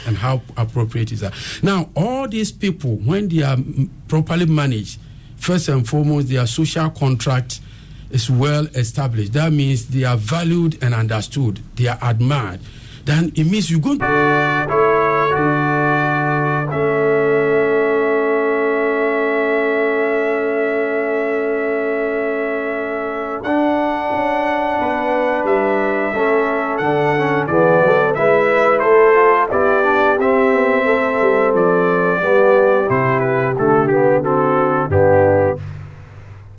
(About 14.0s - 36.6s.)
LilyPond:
<<
  \new Staff \with { instrumentName = "trumpet" } { \time 4/4 \tempo 4 = 89 d''4 cis''4 d''2 | e''1~ | e''1~ | e''2 fis''2~ |
fis''4 e''2 fis''4 | d''4 e''4 c''4 d''4 | e''2 d''2 | c''8 b'8 a'8 g'8 a'4 g'4 | }
  \new Staff \with { instrumentName = "horn" } { \time 4/4 a'1~ | a'1~ | a'1~ | a'1 |
b'2 a'2 | gis'8 a'8 b'4 a'4 g'4~ | g'4 a'2 g'4~ | g'2 fis'4 d'4 | }
  \new Staff \with { instrumentName = "trombone" } { \time 4/4 fis'4 e'4 fis'2 | cis'1~ | cis'1~ | cis'2 d'2~ |
d'2 cis'4 d'8 cis'8 | b4 e'4. f'8 e'8 d'8 | c'2. b4 | e'4 a8 b8 c'4 b4 | }
  \new Staff \with { instrumentName = "tuba" } { \time 4/4 d4 a4 d2 | a1~ | a1~ | a2 d'4 cis'4 |
b4 g4 a4 d4 | e8 fis8 gis4 a4 b4 | c'8 b8 a8 g8 f4 g4 | c4 d2 g,4 | }
>>